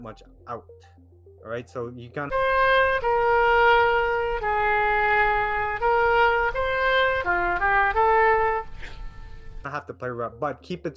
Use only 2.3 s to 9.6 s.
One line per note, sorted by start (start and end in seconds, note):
2.30 3.01 C5
3.02 4.41 A#4
4.41 5.80 G#4
5.80 6.51 A#4
6.54 7.24 C5
7.24 7.59 F4
7.59 7.94 G4
7.94 8.65 A4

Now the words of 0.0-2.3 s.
much out. All right, so you kind